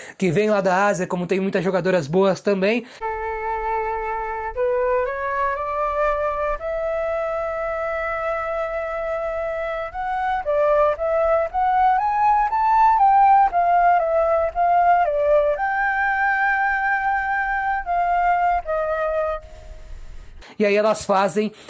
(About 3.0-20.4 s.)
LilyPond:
\new Staff \with { instrumentName = "flute" } { \time 4/4 \tempo 4 = 117 a'2. b'4 | cis''4 d''2 e''4~ | e''1~ | e''4. fis''4 d''4 e''8~ |
e''8 fis''4 gis''4 a''4 g''8~ | g''8 f''4 e''4 f''4 d''8~ | d''8 g''2.~ g''8~ | g''4 f''4. dis''4. | }